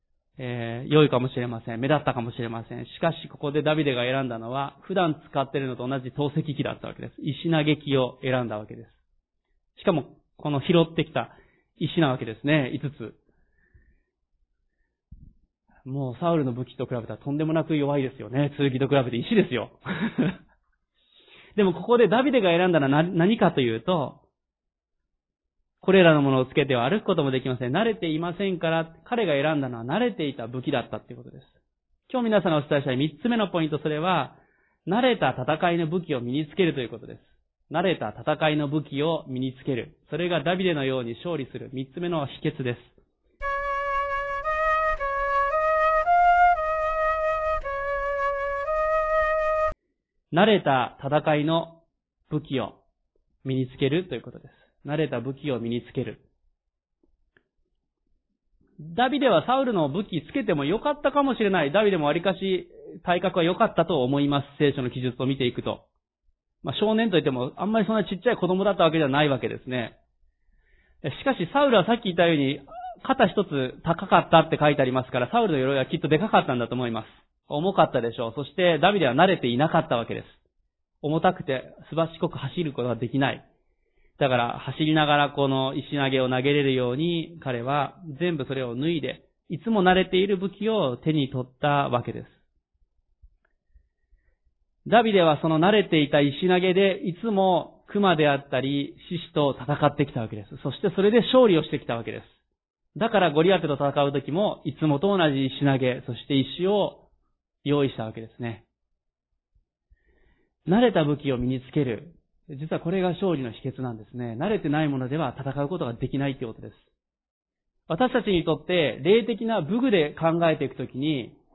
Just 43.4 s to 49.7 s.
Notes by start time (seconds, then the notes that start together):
43.41 C#5
44.43 D#5
44.98 C#5
45.51 D#5
46.05 F5
46.54 D#5
47.63 C#5
48.65 D#5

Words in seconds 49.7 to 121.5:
慣れた戦いの武器を身につけるということです。慣れた武器を身につける。ダビデはサウルの武器つけてもよかったかもしれない。ダビデも割かし体格は良かったと思います。聖書の記述を見ていくと。まあ、少年といってもあんまりそんなちっちゃい子供だったわけじゃないわけですね。しかしサウルはさっき言ったように肩一つ高かったって書いてありますから、サウルの鎧はきっとでかかったんだと思います。重かったでしょう。そしてダビデは慣れていなかったわけです。重たくて素晴しこく走ることができない。だから走りながらこの石投げを投げれるように彼は全部それを脱いで、いつも慣れている武器を手に取ったわけです。ダビデはその慣れていた石投げでいつも熊であったり獅子と戦ってきたわけです。そしてそれで勝利をしてきたわけです。だからゴリアテと戦う時も、いつもと同じ石投げ、そして石を用意したわけですね。慣れた武器を身につける。実はこれが勝利の秘訣なんですね。慣れてないものでは戦うことができないということです。私たちにとって霊的な武具で考えていくときに、